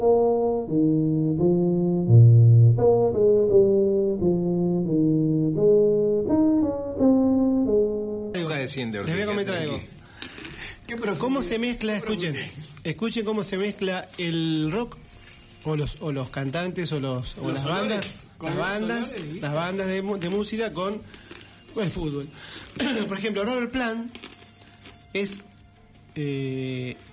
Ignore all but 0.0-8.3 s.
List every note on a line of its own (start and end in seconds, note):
0.00 0.68 A#3
0.68 1.37 D#3
1.38 2.07 F3
2.07 2.77 A#2
2.78 3.13 A#3
3.13 3.48 G#3
3.49 4.19 G3
4.20 4.85 F3
4.85 5.54 D#3
5.55 6.25 G#3
6.29 6.62 D#4
6.62 6.96 C#4
6.99 7.65 C4
7.65 8.34 G#3